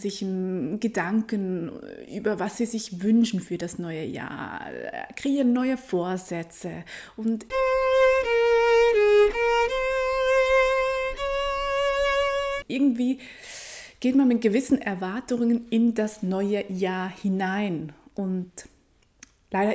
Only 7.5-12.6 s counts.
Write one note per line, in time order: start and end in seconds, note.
7.50 8.23 C5
8.23 8.93 A#4
8.93 9.30 G#4
9.33 9.68 A#4
9.68 11.14 C5
11.17 12.62 C#5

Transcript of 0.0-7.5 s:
sich Gedanken über, was sie sich wünschen für das neue Jahr, kreieren neue Vorsätze. Und